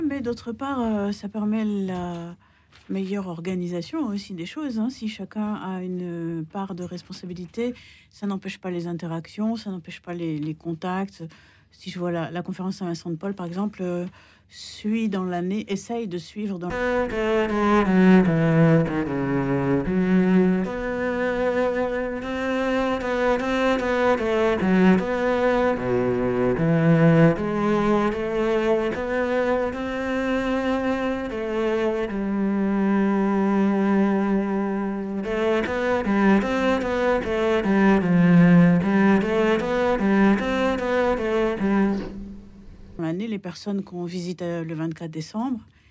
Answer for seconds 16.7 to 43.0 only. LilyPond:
\new Staff \with { instrumentName = "cello" } { \time 4/4 \tempo 4 = 76 b8 a8 gis8 fis8 e8. dis16 cis4 | fis4 b2 c'4 | b8 c'8 b8 a8 fis8 b4 b,8~ | b,8 e4 gis4 a4 b8~ |
b8 c'2 a4 g8~ | g2.~ g8 a8 | b8 g8 c'8 b8 a8 g8 f4 | g8 a8 b8 g8 c'8 b8 a8 g8 | }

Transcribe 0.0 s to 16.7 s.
mais d'autre part, ça permet la meilleure organisation aussi des choses. Hein. Si chacun a une part de responsabilité, ça n'empêche pas les interactions, ça n'empêche pas les, contacts. Si je vois la, conférence Saint-Vincent de Paul, par exemple, euh, suit dans l'année, essaye de suivre dans